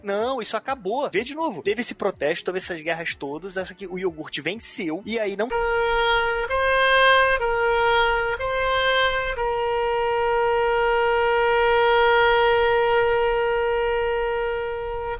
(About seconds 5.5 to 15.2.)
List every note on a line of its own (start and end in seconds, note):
5.50 6.47 A#4
6.49 7.40 C5
7.40 8.36 A#4
8.39 9.36 C5
9.36 15.17 A#4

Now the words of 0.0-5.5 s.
Não, isso acabou. Vê de novo. Teve esse protesto, teve essas guerras todas, essa que o iogurte venceu, e aí não